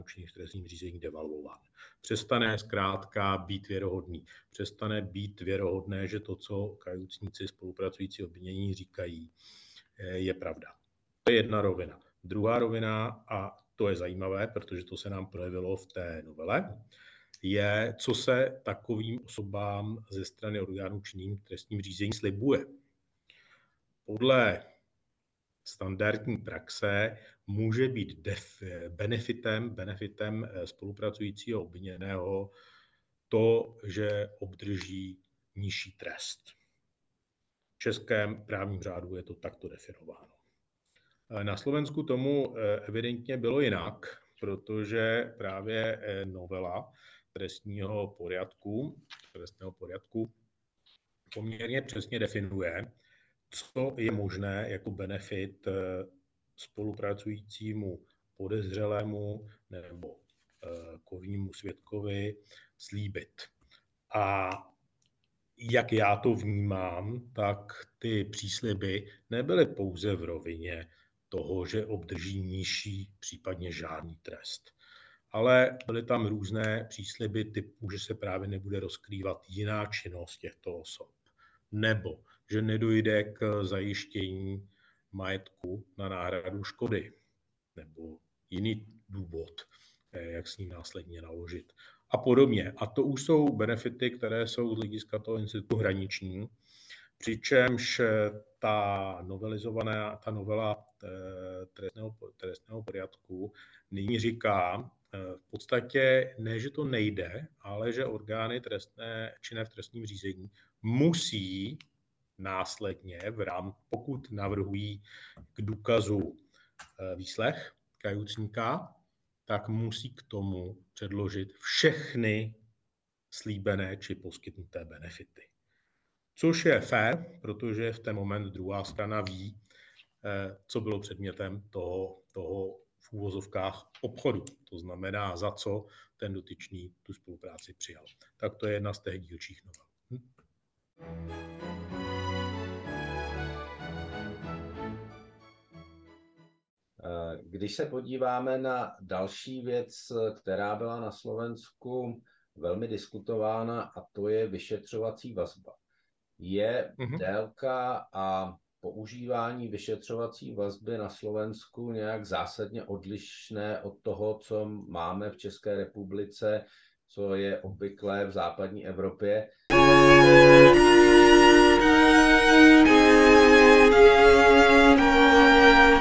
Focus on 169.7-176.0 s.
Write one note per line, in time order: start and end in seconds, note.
169.70 170.73 C#3
169.70 171.81 F4
169.70 170.23 C#5
169.70 170.73 G#5
170.23 170.75 B4
170.73 171.78 D4
170.73 172.86 A#4
170.73 171.78 A#5
171.80 172.85 D#4
171.80 173.91 D#4
171.80 172.84 F#5
172.84 173.91 C4
172.84 174.97 G#4
172.84 173.90 G#5
173.91 174.97 C#4
173.91 176.00 C#4
173.91 174.96 F5
174.97 176.00 A#3
174.97 176.00 A#4
174.97 176.00 G5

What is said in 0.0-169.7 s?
činných v trestním řízení devalvován. Přestane zkrátka být věrohodný. Přestane být věrohodné, že to, co kajucníci spolupracující obvinění říkají, je pravda. To je jedna rovina. Druhá rovina, a to je zajímavé, protože to se nám projevilo v té novele, je, co se takovým osobám ze strany orgánů činným trestním řízení slibuje. Podle standardní praxe může být def, benefitem, benefitem eh, spolupracujícího obviněného to, že obdrží nižší trest. V českém právním řádu je to takto definováno. Eh, na Slovensku tomu eh, evidentně bylo jinak, protože právě novela trestního pořádku, trestného pořádku poměrně přesně definuje, co je možné jako benefit eh, spolupracujícímu podezřelému nebo eh, kovnímu svědkovi slíbit. A jak já to vnímám, tak ty přísliby nebyly pouze v rovině toho, že obdrží nižší, případně žádný trest. Ale byly tam různé přísliby typu, že se právě nebude rozkrývat jiná činnost těchto osob, nebo že nedojde k zajištění majetku na náhradu škody, nebo jiný důvod, eh, jak s ním následně naložit. A podobně. A to už jsou benefity, které jsou z hlediska toho institutu hraniční, přičemž ta novelizovaná, ta novela eh, trestného, trestného pořádku nyní říká, Eh, v podstatě ne, že to nejde, ale že orgány trestné, činné v trestním řízení musí následně, v rám, pokud navrhují k důkazu eh, výslech kajucníka, tak musí k tomu předložit všechny slíbené či poskytnuté benefity. Což je fér, protože v ten moment druhá strana ví, eh, co bylo předmětem toho, toho v úvozovkách obchodu. To znamená, za co ten dotyčný tu spolupráci přijal. Tak to je jedna z těch dílčích novel. Hm? Eh, když se podíváme na další věc, která byla na Slovensku velmi diskutována, a to je vyšetřovací vazba. Je mm-hmm. délka a používání vyšetřovací vazby na Slovensku nějak zásadně odlišné od toho, co máme v České republice, co je obvyklé v západní Evropě,